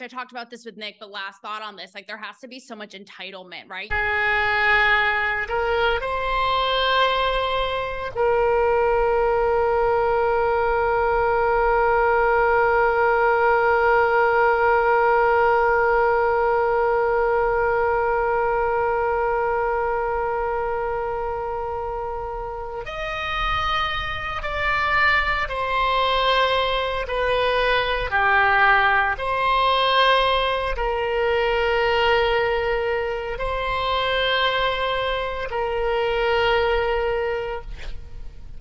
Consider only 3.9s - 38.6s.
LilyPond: \new Staff \with { instrumentName = "oboe" } { \time 4/4 \tempo 4 = 57 gis'4. ais'8 c''2 | ais'1~ | ais'1~ | ais'1~ |
ais'2 dis''4. d''8~ | d''8 c''4. b'4 g'4 | c''4. ais'2~ ais'8 | c''2 ais'2 | }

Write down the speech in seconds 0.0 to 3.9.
I talked about this with Nick, but last thought on this, like there has to be so much entitlement, right?